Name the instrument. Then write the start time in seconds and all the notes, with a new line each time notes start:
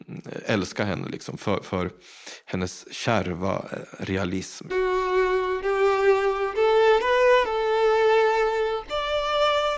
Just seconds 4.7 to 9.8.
violin
4.70 F#4
5.62 G4
6.55 A4
7.01 B4
7.45 A4
8.89 D5